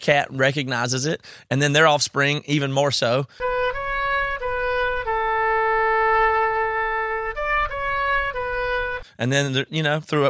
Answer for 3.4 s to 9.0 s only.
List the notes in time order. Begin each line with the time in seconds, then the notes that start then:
3.40 B4
3.73 C#5
4.40 B4
5.05 A4
7.35 D5
7.69 C#5
8.33 B4